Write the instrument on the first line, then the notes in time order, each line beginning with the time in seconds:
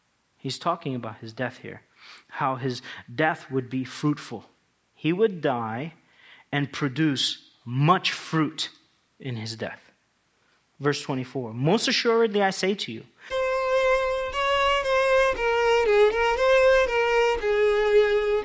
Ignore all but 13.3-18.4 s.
violin
13.30 C5
14.32 C#5
14.83 C5
15.36 A#4
15.85 G#4
16.11 A#4
16.36 C5
16.86 A#4
17.40 G#4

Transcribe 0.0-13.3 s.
He's talking about his death here, how his death would be fruitful. He would die and produce much fruit in his death. Verse 24 Most assuredly I say to you,